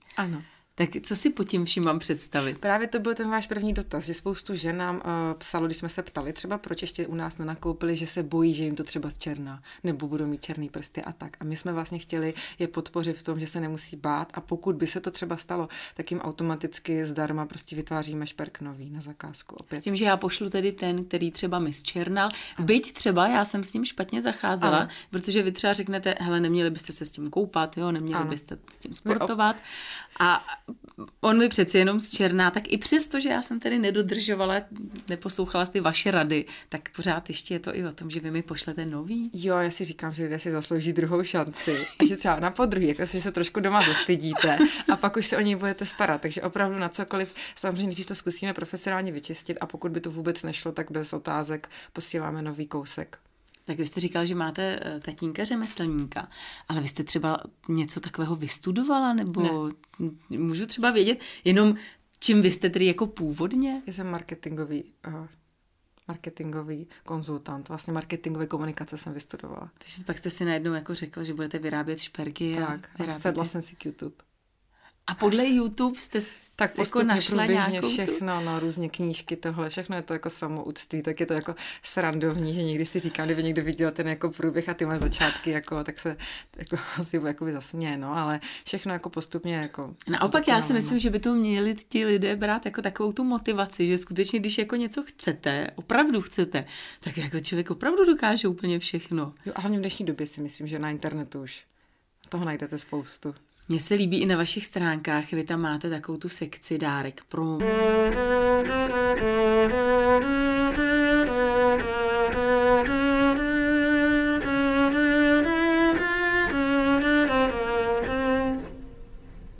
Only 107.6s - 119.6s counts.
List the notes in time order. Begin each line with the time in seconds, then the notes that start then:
107.60 A3
108.13 B3
108.67 C4
108.90 B3
109.19 A3
109.70 B3
110.22 C#4
110.75 D4
111.27 B3
111.80 A#3
112.33 B3
112.87 C#4
113.36 D4
114.44 C#4
114.92 D4
115.44 E4
115.98 F4
116.51 C#4
117.02 D4
117.28 C4
117.50 A#3
118.07 C4